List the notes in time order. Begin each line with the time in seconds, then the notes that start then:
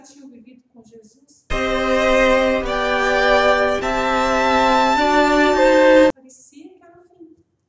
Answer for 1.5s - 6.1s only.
1.50 C4 G4 C5 D#5
2.62 B3 D5
2.69 G5
3.81 C4 E5 A5
4.96 D4 F#4 D5
5.53 D#4 C5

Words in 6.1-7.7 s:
parecia que era fim.